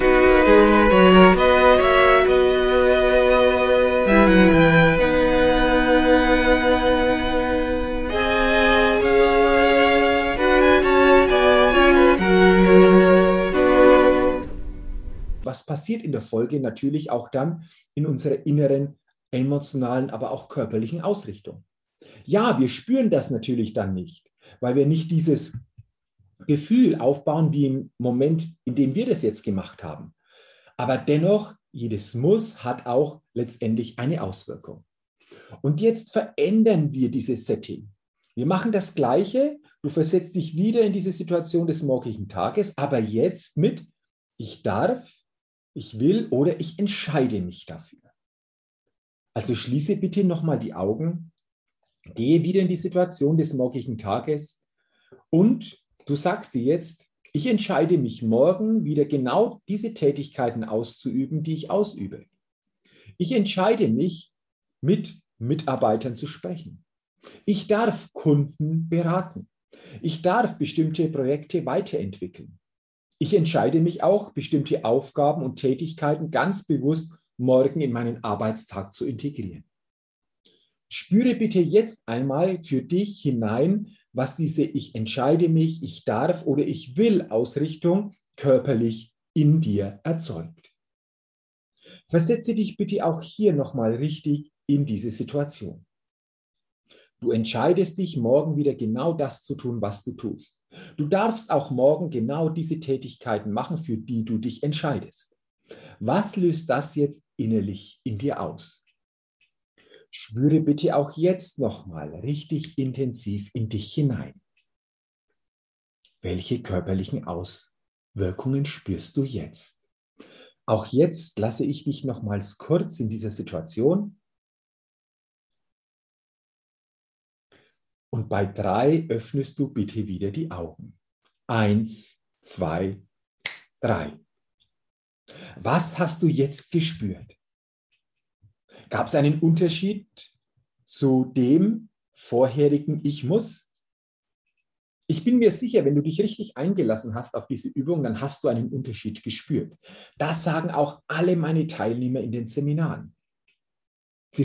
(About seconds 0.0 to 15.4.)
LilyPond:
<<
  \new Staff \with { instrumentName = "violin" } { \time 4/4 \tempo 4 = 133 b'2 cis''4 dis''4 | e''4 dis''2.~ | dis''4 e''8 fis''8 g''4 fis''4~ | fis''1~ |
fis''2 gis''2 | f''2. fis''8 gis''8 | a''4 gis''2 fis''4 | cis''2 b'2 | }
  \new Staff \with { instrumentName = "violin" } { \time 4/4 fis'4 gis'8 b'4 ais'8 b'4 | cis''4 b'2.~ | b'1~ | b'1~ |
b'2 dis''2 | cis''2. b'4 | cis''4 d''4 cis''8 b'8 ais'4~ | ais'2 fis'2 | }
  \new Staff \with { instrumentName = "viola" } { \time 4/4 dis'2 fis'2~ | fis'1~ | fis'4 e'2 dis'4~ | dis'1~ |
dis'2 gis'2~ | gis'2. fis'4~ | fis'2 f'4 fis'4~ | fis'2 d'2 | }
  \new Staff \with { instrumentName = "cello" } { \time 4/4 b8 ais8 gis4 fis4 b4 | ais4 b2.~ | b4 g8 fis8 e4 b4~ | b1~ |
b2 c'2 | cis'2. d'4 | cis'4 b4 cis'4 fis4~ | fis2 b2 | }
>>